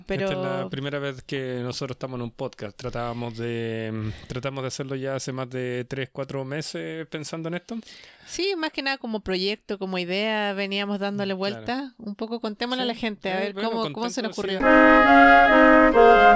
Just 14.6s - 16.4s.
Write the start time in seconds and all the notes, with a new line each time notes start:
14.60 C4 D#4 G#4 D#5
15.01 C#4 F5
15.47 C4 D#4 D#5
15.92 A#3 G#4 C5 F5
16.15 G#3